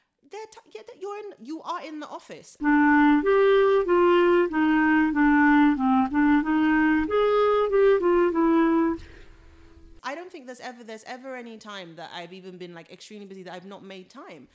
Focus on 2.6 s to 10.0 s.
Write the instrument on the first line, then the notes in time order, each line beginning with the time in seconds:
clarinet
2.60 D4
3.22 G4
3.85 F4
4.49 D#4
5.12 D4
5.75 C4
6.10 D4
6.42 D#4
7.07 G#4
7.69 G4
7.99 F4
8.31 E4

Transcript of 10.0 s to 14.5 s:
I don't think there's ever there's ever any time that I've even been like extremely busy that I've not made time.